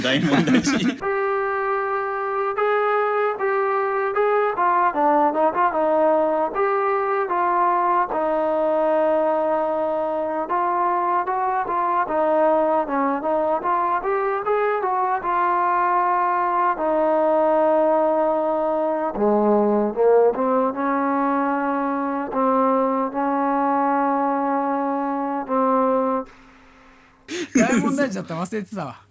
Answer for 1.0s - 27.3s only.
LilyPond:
\new Staff \with { instrumentName = "trombone" } { \time 4/4 \tempo 4 = 76 g'2 gis'4 g'4 | gis'8 f'8 d'8 dis'16 f'16 dis'4 g'4 | f'4 dis'2. | f'4 fis'8 f'8 dis'4 cis'8 dis'8 |
f'8 g'8 gis'8 fis'8 f'2 | dis'2. gis4 | ais8 c'8 cis'2 c'4 | cis'2. c'4 | }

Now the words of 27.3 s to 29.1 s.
大問題児だった忘れてたわ。